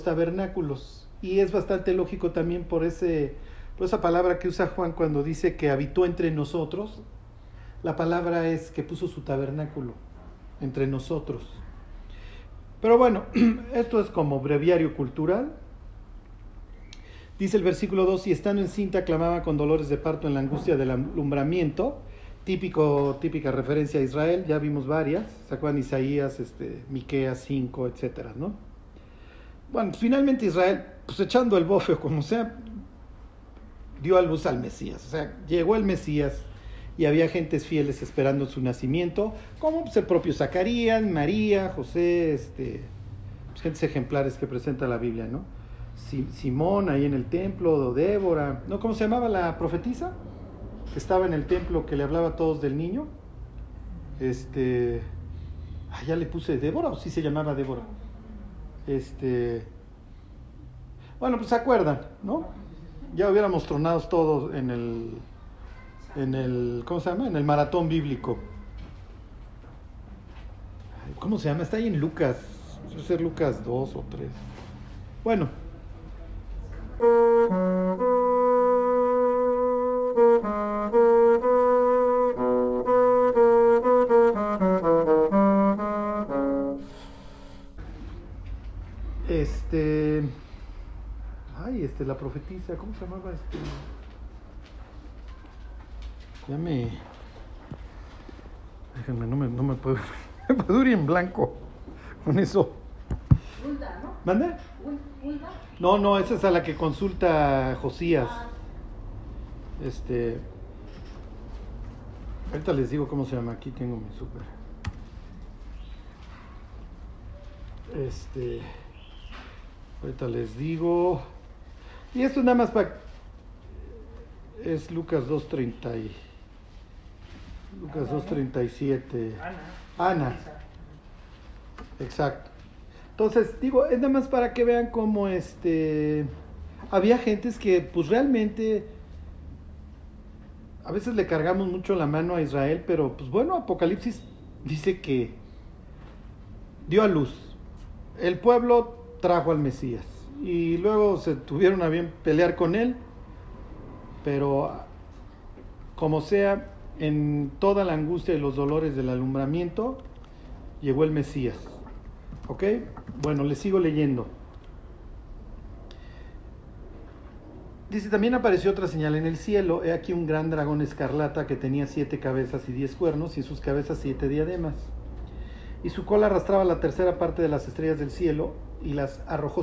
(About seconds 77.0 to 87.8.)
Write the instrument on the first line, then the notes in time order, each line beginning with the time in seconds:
bassoon
77.00 A#3
77.48 F#3
77.97 B3
80.14 A#3
80.42 G#3
80.91 A#3
81.40 B3
82.34 B2
82.84 B3
83.33 A#3
83.81 B3
84.08 A#3
84.34 G#3
84.59 F#3
84.81 E3
85.04 D#3
85.30 G3
85.76 G#3
86.27 C#3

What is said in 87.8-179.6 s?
este, ay, este, la profetisa, ¿cómo se llamaba este? Ya me, déjenme, no me, no me puedo, me puedo ir en blanco con eso. ¿No? ¿Mande? ¿Hulda? No, no, esa es a la que consulta Josías. Ah, Este. Ahorita les digo cómo se llama. Aquí tengo mi super. Este. Ahorita les digo. Y esto nada más para. Es Lucas 2.30. y- Lucas 2.37. Ana. Ana. Exacto. Entonces, digo, es nada más para que vean cómo este. Había gentes que, pues realmente. A veces le cargamos mucho la mano a Israel, pero pues bueno, Apocalipsis dice que dio a luz. El pueblo trajo al Mesías. Y luego se tuvieron a bien pelear con él. Pero como sea, en toda la angustia y los dolores del alumbramiento, llegó el Mesías. ¿Ok? Bueno, le sigo leyendo. Dice, también apareció otra señal en el cielo. He aquí un gran dragón escarlata que tenía siete cabezas y diez cuernos, y en sus cabezas siete diademas. Y su cola arrastraba la tercera parte de las estrellas del cielo y las arrojó